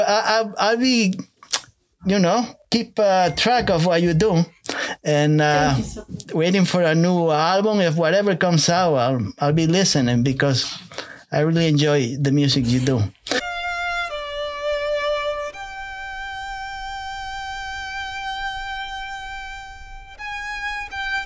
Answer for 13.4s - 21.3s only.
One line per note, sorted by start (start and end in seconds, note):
13.40 14.09 F5
14.09 15.52 D5
15.53 20.17 G5
20.17 20.89 G#5
20.91 21.25 G5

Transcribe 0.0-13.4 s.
I, I, I'll be, you know, keep uh, track of what you do and uh, so waiting for a new album. If whatever comes out, I'll, I'll be listening because I really enjoy the music you do.